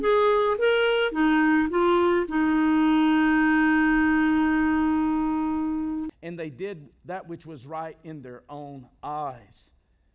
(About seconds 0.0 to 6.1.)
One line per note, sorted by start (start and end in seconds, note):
0.00 0.57 G#4
0.58 1.11 A#4
1.11 1.68 D#4
1.69 2.26 F4
2.28 6.10 D#4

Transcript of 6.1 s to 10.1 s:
and they did that which was right in their own eyes.